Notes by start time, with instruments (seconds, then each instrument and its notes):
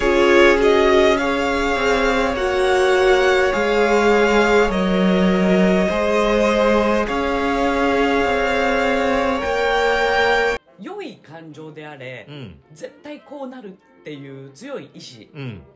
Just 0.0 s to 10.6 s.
0.00 cello C#4, viola F4, violin G#4 C#5
0.58 viola F#4, violin D#5
1.17 viola G#4, violin C#5 F5
1.75 cello C4
2.34 cello A#3, viola F#4, violin F#5
3.52 cello G#3, viola G#4, violin F5
4.69 cello F#3, viola A#4, violin D#5
5.88 cello G#3, viola G#4, violin C5
7.07 cello C#4, violin C#5 F5
8.24 cello C4
9.37 cello A#3, viola A#4, violin G5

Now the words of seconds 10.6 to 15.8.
良い感情であれ、うん。絶対こうなるっていう強い意志うん。